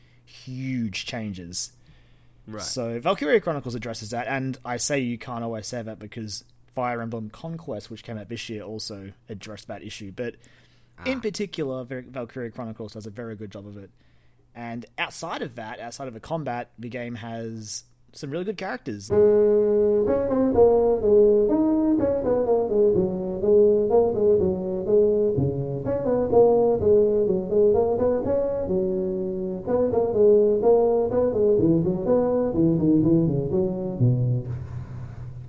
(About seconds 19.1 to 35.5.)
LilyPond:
\new Staff \with { instrumentName = "tuba" } { \time 4/4 \tempo 4 = 125 gis2 cis'8 c'8 ais4 | gis4 dis'4 cis'8 b8 ais8 gis8 | fis4 gis4 ais8 gis8 fis4 | gis4 cis4 cis'8 b8 ais4 |
gis4 fis8 gis8 ais8 b8 cis'4 | fis2 b8 ais8 gis4 | ais4 b8 gis8 e8 fis8 b4 | e8 dis8 e8 cis8 fis4 b,4 | }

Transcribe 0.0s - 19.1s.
huge changes. right. So Valkyria Chronicles addresses that, and I say you can't always say that because Fire Emblem Conquest, which came out this year, also addressed that issue. But in particular, Val- Valkyria Chronicles does a very good job of it. And outside of that, outside of the combat, the game has some really good characters.